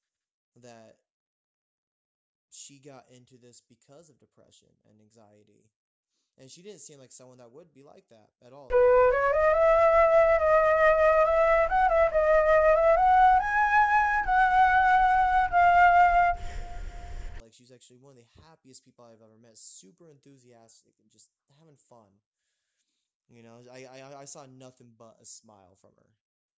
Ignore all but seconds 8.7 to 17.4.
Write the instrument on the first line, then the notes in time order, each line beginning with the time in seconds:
flute
8.70 B4
9.11 C#5
9.33 D#5
9.53 E5
10.39 D#5
11.24 E5
11.68 F#5
11.88 E5
12.11 D#5
12.75 E5
12.96 F#5
13.39 G#5
14.24 F#5
15.50 F5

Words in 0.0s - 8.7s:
that she got into this because of depression and anxiety. And she didn't seem like someone that would be like that at all.